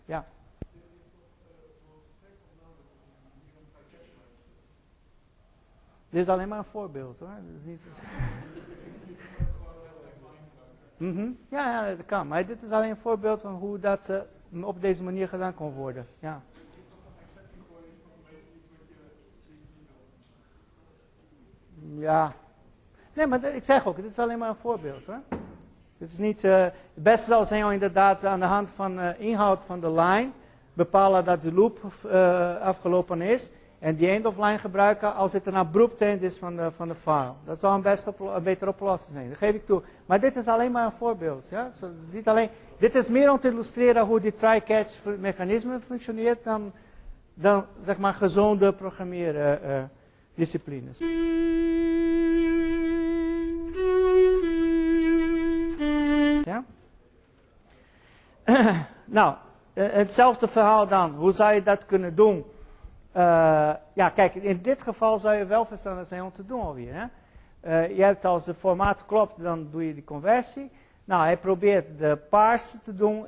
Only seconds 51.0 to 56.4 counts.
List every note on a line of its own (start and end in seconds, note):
51.01 53.73 E4
53.75 54.41 F#4
54.41 55.78 E4
55.78 56.44 D4